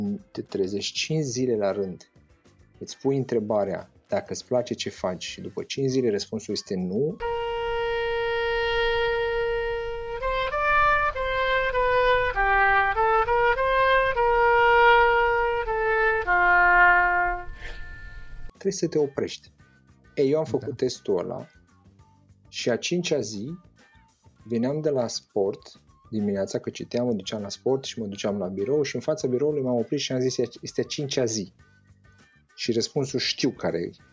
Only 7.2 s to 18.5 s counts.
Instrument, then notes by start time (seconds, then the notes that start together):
oboe
7.20 A#4
10.21 C5
10.50 D5
11.14 C5
11.72 B4
12.34 G4
12.95 A4
13.26 A#4
13.56 C5
14.15 A#4
15.66 A4
16.25 F4